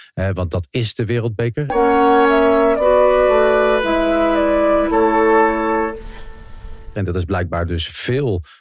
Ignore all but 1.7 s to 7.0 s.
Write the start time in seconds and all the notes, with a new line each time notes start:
1.70 A#3 C#4 C#5 F#5
2.28 E5
2.75 B3 F#4 B4 D5
3.28 A3
3.82 G#3 E4 E5
4.35 D5
4.90 A3 A4 C#5